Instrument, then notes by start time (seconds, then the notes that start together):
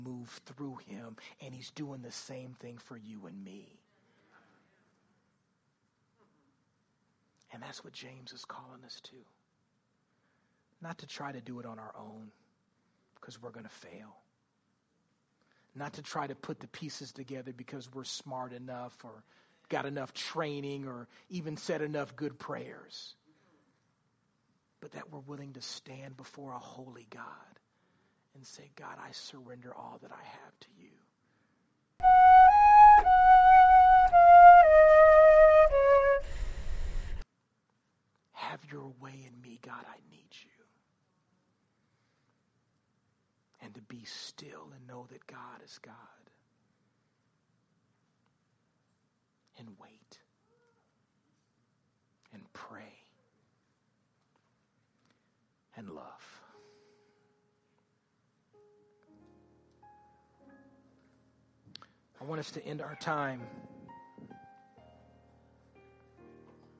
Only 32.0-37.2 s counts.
flute
32.00 F#5
32.47 G#5
33.03 F#5
34.11 F5
34.62 D#5
35.69 C#5